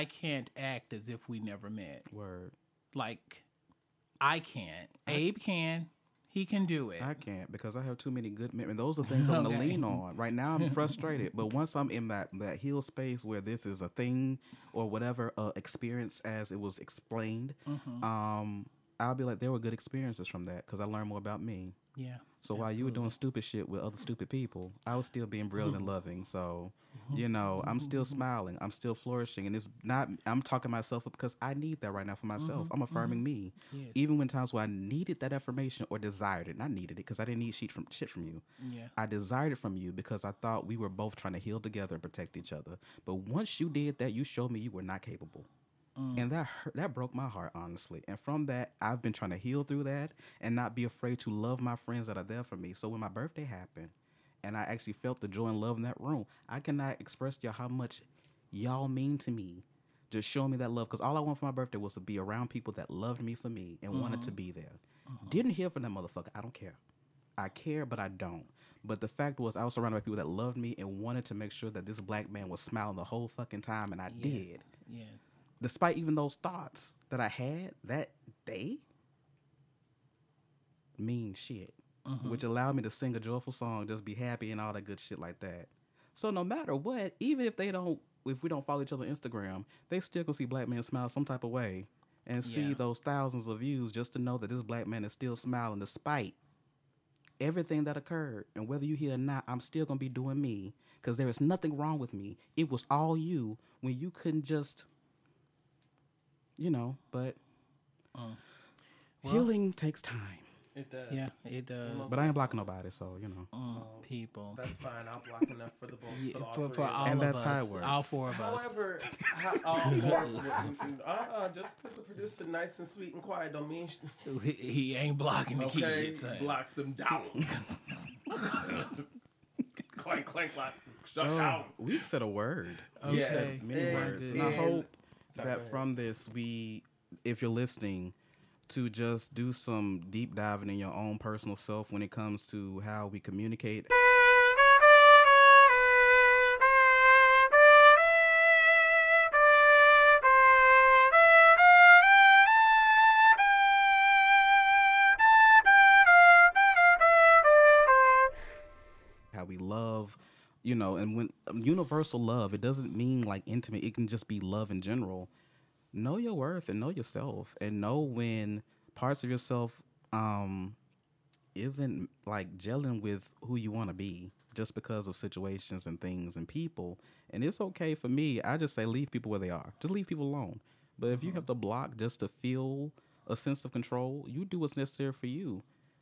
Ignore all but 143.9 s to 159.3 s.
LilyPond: \new Staff \with { instrumentName = "trumpet" } { \time 4/4 \tempo 4 = 133 b'4. cis''8 d''4 cis''4 | b'2 c''2 | d''4 e''2. | d''2 c''2 |
e''4 f''4 g''4 a''4~ | a''4 g''2.~ | g''4 a''4 g''4 f''4 | g''8 f''8 e''4 d''4 c''4 | }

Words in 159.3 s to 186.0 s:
how we love, you know, and when um, universal love, it doesn't mean like intimate, it can just be love in general. Know your worth and know yourself and know when parts of yourself um isn't like gelling with who you want to be just because of situations and things and people. And it's okay for me. I just say leave people where they are. Just leave people alone. But if you have uh-huh. to block just to feel a sense of control, you do what's necessary for you.